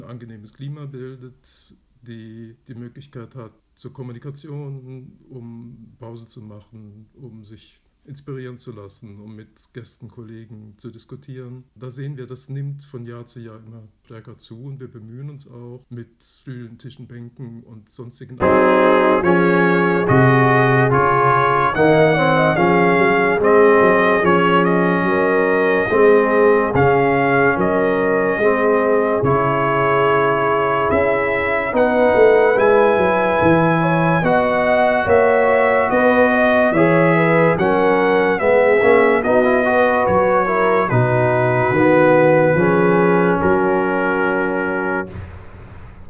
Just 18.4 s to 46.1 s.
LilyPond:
<<
  \new Staff \with { instrumentName = "trumpet" } { \time 4/4 \tempo 4 = 72 gis'4 cis''4 dis''4 cis''4 | fis''4 f''4 dis''4 cis''8 dis''8~ | dis''2 f''4 dis''4~ | dis''4 cis''2 e''4 |
fis''4 gis''2 fis''4 | e''4 dis''4 e''4 fis''4 | e''4 dis''4 cis''4 b'4~ | b'2 ais'2 | }
  \new Staff \with { instrumentName = "horn" } { \time 4/4 dis'4 gis'2. | dis''8 cis''16 dis''16 gis'2. | ais'4 gis'2 ais'4 | gis'1 |
b'2~ b'8 cis''8 dis''4 | cis''4 b'8 dis''8 cis''8 b'8 ais'4 | gis'4 fis'8 b'4 ais'8 fis'4~ | fis'4 gis'4 fis'2 | }
  \new Staff \with { instrumentName = "trombone" } { \time 4/4 c'4 cis'4 fis'4 f'4 | ais8 c'8 cis'4 c'4 cis'4~ | cis'4 c'4 cis'2 | c'4 e'2. |
dis'4 e'2 fis'4~ | fis'2 gis'4 cis'4 | b8 cis'8 dis'16 e'16 fis'4 e'8 dis'4 | b4 cis'2. | }
  \new Staff \with { instrumentName = "tuba" } { \time 4/4 fis4 f4 c4 cis4 | dis4 f8 fis8 gis8 fis8 f4 | fis4 gis4 cis4 fis4 | gis4 cis2 cis'4 |
b8 a8 gis8 fis8 e4 b4 | ais4 b4 e4 fis4 | gis8 ais8 b4 fis4 b,4 | dis4 f4 fis2 | }
>>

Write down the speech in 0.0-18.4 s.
angenehmes Klima bildet, die die Möglichkeit hat zur Kommunikation, um Pause zu machen, um sich inspirieren zu lassen, um mit Gästen, Kollegen zu diskutieren. Da sehen wir, das nimmt von Jahr zu Jahr immer stärker zu und wir bemühen uns auch mit Stühlen, Tischen, Bänken und sonstigen